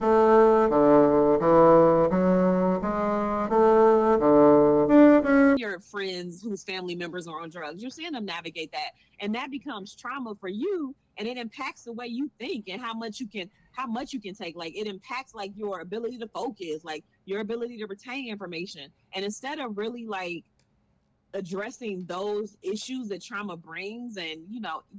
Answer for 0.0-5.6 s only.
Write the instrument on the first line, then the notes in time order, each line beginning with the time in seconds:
bassoon
0.00 A3
0.69 D3
1.39 E3
2.10 F#3
2.81 G#3
3.49 A3
4.19 D3
4.87 D4
5.22 C#4